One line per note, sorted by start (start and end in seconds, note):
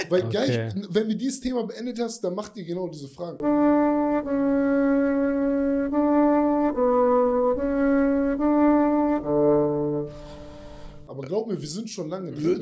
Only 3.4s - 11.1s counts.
3.40 4.23 D4
4.23 5.90 C#4
5.90 6.73 D4
6.73 7.55 B3
7.55 8.37 C#4
8.37 9.21 D4
9.22 10.05 D3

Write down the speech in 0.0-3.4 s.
Weil Okay. gleich, wenn wir dieses Thema beendet hast, dann macht ihr genau diese Fragen.